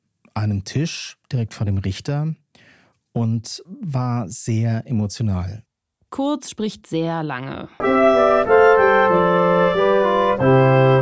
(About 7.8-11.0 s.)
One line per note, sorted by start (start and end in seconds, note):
7.80 8.13 C4
7.80 8.45 G4
7.80 8.12 E5
7.80 8.46 E5
8.13 8.45 B3
8.13 8.46 D5
8.45 8.77 A3
8.45 9.74 A4
8.45 9.76 C5
8.45 8.76 F5
8.76 9.09 G3
8.76 9.08 G5
9.09 9.73 F3
9.09 10.37 D5
9.73 10.38 G3
9.73 10.04 G4
9.73 10.39 B4
10.04 10.36 F4
10.37 11.01 C3
10.37 11.01 E4
10.37 11.01 G4
10.37 11.01 C5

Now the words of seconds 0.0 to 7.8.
einem Tisch, direkt vor dem Richter und war sehr emotional. Kurz spricht sehr lange.